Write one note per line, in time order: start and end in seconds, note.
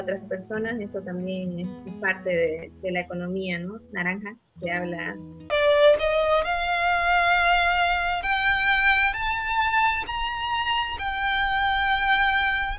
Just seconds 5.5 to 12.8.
5.50 5.95 D5
5.99 6.44 D#5
6.44 8.22 F5
8.22 9.13 G5
9.13 10.04 A5
10.06 10.97 A#5
10.98 12.78 G5